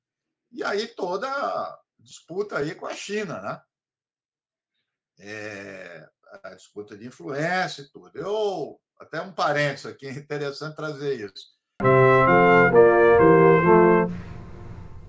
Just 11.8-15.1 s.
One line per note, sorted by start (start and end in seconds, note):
11.80 12.27 C3
11.80 12.71 C4
11.80 12.25 G4
11.80 12.26 E5
12.26 12.70 F3
12.26 12.72 A4
12.26 12.71 F5
12.70 13.15 A#3
12.70 13.63 A#3
12.70 13.17 F4
12.70 13.19 D5
13.19 13.63 E3
13.19 13.62 G4
13.19 14.09 C5
13.62 14.08 F3
13.62 14.08 A3
13.62 14.07 F4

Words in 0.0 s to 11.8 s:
e aí toda a disputa aí com a China, né? É, a disputa de influência e tudo. Eu, até um parênteses aqui, é interessante trazer isso.